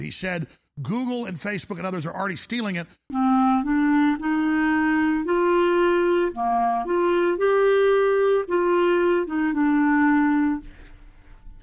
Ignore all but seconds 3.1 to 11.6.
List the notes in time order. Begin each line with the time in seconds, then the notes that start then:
3.10 C4
3.63 D4
4.19 D#4
5.25 F4
6.32 A#3
6.85 F4
7.37 G4
8.48 F4
9.26 D#4
9.53 D4